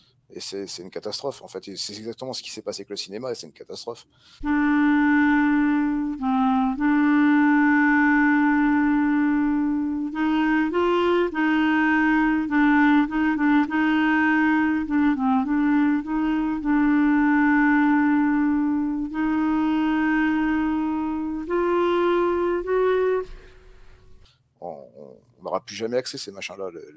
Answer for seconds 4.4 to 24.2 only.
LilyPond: \new Staff \with { instrumentName = "clarinet" } { \time 4/4 \tempo 4 = 102 d'2. c'4 | d'1~ | d'4.~ d'16 dis'4 f'4 dis'16~ | dis'4.~ dis'16 d'4 dis'8 d'8 dis'16~ |
dis'4.~ dis'16 d'8 c'8 d'4 dis'16~ | dis'8. d'2.~ d'16~ | d'4 dis'2.~ | dis'4 f'2 fis'4 | }